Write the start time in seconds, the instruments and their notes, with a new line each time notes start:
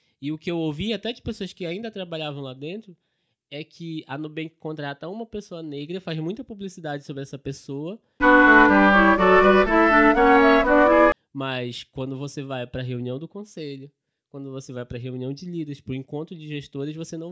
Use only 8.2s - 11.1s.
8.20 bassoon B3, clarinet D4, oboe F#4, flute B4
8.45 bassoon A3
8.67 bassoon G3, oboe G4
8.93 clarinet E4, flute C#5
9.17 bassoon F#3, clarinet F#4, oboe A4, flute D5
9.40 bassoon G3, oboe B4
9.64 bassoon A3, clarinet E4, oboe A4, flute E5
9.90 clarinet D4
10.14 bassoon A#3, clarinet C#4, oboe C#5, flute F#5
10.41 flute E5
10.62 bassoon B3, clarinet D4, oboe F#4
10.68 flute D5
10.86 clarinet E4, oboe G#4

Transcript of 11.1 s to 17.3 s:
mas quando você vai para a reunião do conselho, quando você vai para a reunião de líderes, para o encontro de gestores, você não